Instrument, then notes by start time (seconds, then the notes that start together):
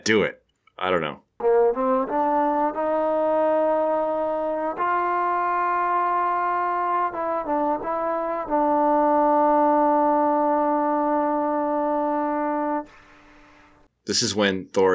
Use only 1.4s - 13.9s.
trombone
1.40 A#3
1.73 C4
2.08 D4
2.74 D#4
4.77 F4
7.12 E4
7.45 D4
7.83 E4
8.47 D4